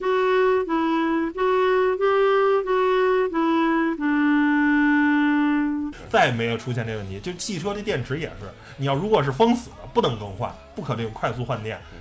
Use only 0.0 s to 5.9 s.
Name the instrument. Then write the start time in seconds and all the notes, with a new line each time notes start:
clarinet
0.01 F#4
0.65 E4
1.34 F#4
1.97 G4
2.63 F#4
3.30 E4
3.97 D4